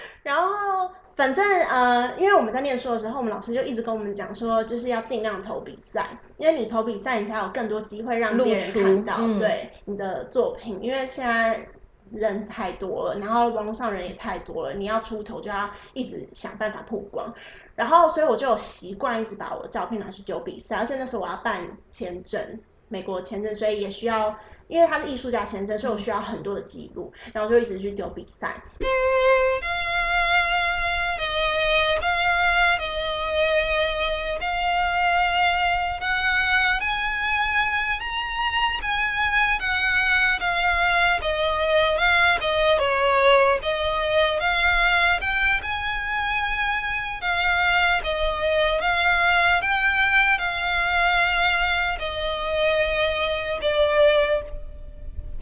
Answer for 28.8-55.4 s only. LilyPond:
\new Staff \with { instrumentName = "violin" } { \time 4/4 \tempo 4 = 75 c''4 f''2 dis''4 | f''4 dis''2 f''4~ | f''4 fis''4 gis''4. ais''8~ | ais''8 gis''4 fis''4 f''4 dis''8~ |
dis''8 f''8 dis''8 cis''4 dis''4 f''8~ | f''8 g''8 gis''2 f''4 | dis''4 f''4 g''4 f''4~ | f''4 dis''2 d''4 | }